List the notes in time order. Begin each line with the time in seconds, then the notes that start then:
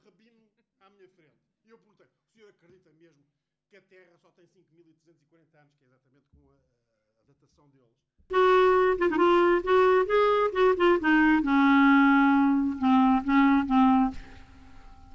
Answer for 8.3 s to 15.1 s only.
8.30 F#4
8.98 F4
9.10 D#4
9.17 F4
9.63 F#4
10.05 G#4
10.52 F#4
10.76 F4
10.99 D#4
11.42 C#4
12.78 C4
13.23 C#4
13.66 C4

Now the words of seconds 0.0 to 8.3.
rabino à minha frente. E eu perguntei, o senhor acredita mesmo que a Terra só tem 5.340 anos, que é exatamente com a, a- datação deles?